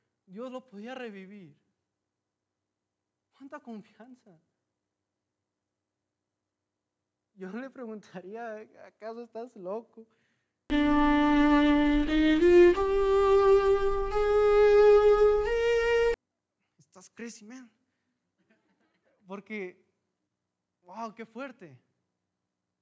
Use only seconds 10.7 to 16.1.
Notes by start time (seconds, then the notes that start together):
10.70 D4
12.08 D#4
12.40 F4
12.75 G4
14.11 G#4
15.46 A#4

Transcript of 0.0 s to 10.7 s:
Dios lo podía revivir. ¿Cuánta confianza? Yo le preguntaría, ¿acaso estás loco?